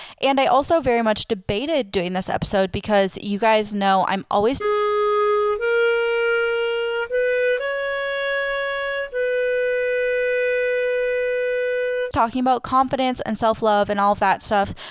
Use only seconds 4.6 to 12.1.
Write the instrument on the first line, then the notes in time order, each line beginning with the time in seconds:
clarinet
4.60 G#4
5.58 A#4
7.10 B4
7.59 C#5
9.11 B4